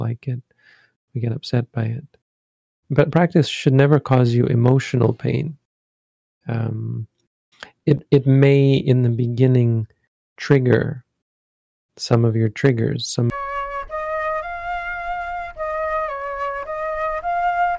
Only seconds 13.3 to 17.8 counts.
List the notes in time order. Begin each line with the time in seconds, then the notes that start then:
13.30 C#5
13.89 D#5
14.42 F5
15.56 D#5
16.08 C#5
16.65 D#5
17.22 F5